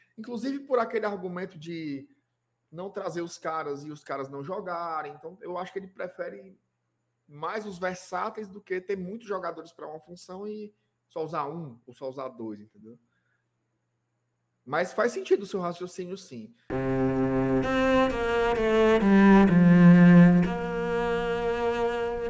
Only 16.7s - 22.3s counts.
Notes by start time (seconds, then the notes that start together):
16.70 C3
17.63 C4
18.10 A#3
18.56 A3
19.01 G3
19.49 F3
20.45 A#3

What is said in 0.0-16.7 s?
Inclusive por aquele argumento de não trazer os caras e os caras não jogarem. Então, eu acho que ele prefere mais os versáteis do que ter muitos jogadores para uma função e só usar um ou só usar dois, entendeu? Mas faz sentido o seu raciocínio, sim.